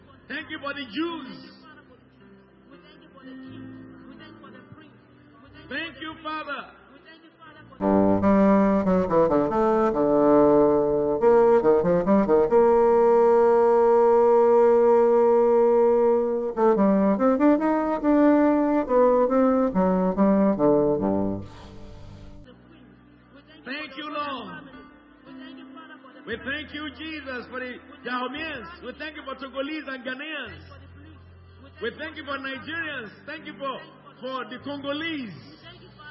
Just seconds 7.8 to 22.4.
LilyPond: \new Staff \with { instrumentName = "bassoon" } { \time 4/4 \tempo 4 = 141 g,4 g4. fis8 e8 d8 | a4 d2. | ais4 dis8 f8 g8 dis8 ais4~ | ais1~ |
ais1~ | ais8 a8 g4 c'8 d'8 dis'4 | d'2 b4 c'4 | fis4 g4 d4 g,4 | }